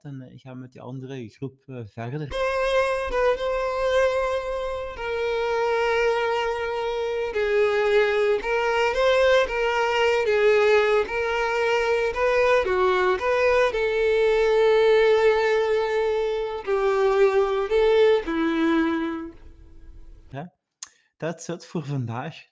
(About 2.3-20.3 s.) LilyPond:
\new Staff \with { instrumentName = "violin" } { \time 4/4 \tempo 4 = 113 c''4. b'8 c''2~ | c''4 ais'2.~ | ais'4. gis'2 ais'8~ | ais'8 c''4 ais'4. gis'4~ |
gis'8 ais'2 b'4 fis'8~ | fis'8 b'4 a'2~ a'8~ | a'2. g'4~ | g'4 a'4 e'2 | }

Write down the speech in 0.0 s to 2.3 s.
En ik ga met die andere groep verder.